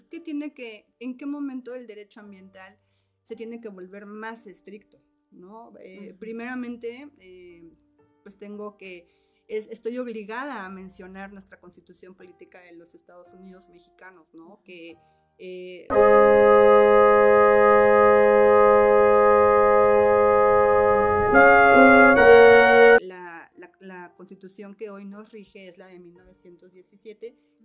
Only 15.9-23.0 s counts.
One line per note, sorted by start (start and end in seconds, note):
15.90 21.31 G#3
15.90 22.16 G#4
15.90 21.34 C5
15.90 21.32 D#5
21.31 21.73 C#4
21.31 22.98 C#5
21.31 22.16 F5
21.74 22.16 C4
22.16 22.98 A#3
22.16 22.98 A#4
22.16 22.98 F#5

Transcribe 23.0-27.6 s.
la, constitución que hoy nos rige es la de 1917,